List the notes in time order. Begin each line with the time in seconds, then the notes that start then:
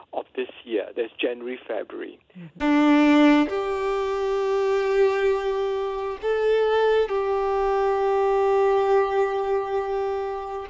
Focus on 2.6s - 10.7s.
2.60 D4
3.48 G4
6.22 A4
7.08 G4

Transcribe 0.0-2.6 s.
of this year. That's January, February. Mm-hmm.